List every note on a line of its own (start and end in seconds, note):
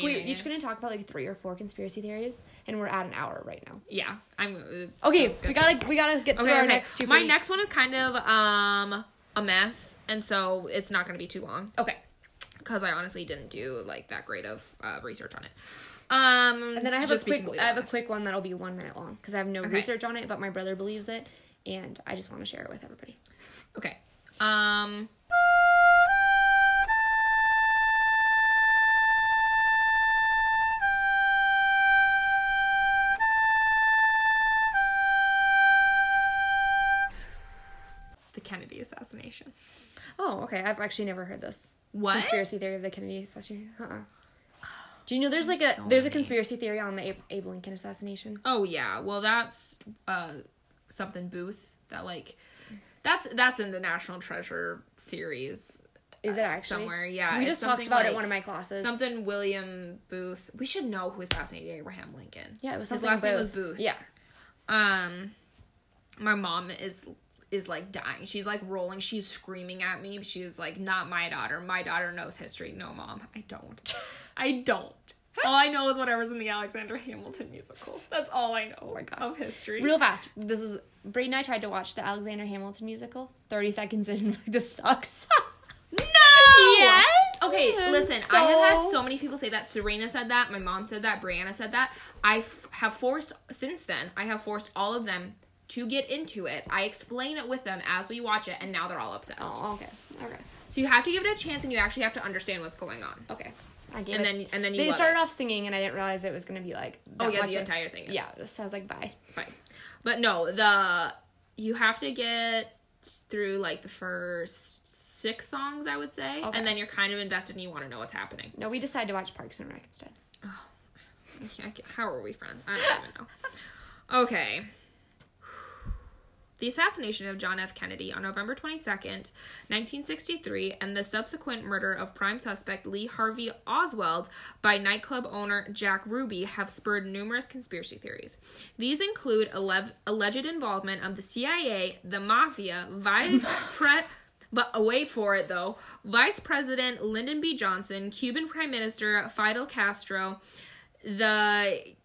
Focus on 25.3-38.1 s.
25.30 26.06 F5
26.06 26.85 G5
26.87 30.80 A5
30.80 33.17 G5
33.18 34.72 A5
34.72 37.09 G5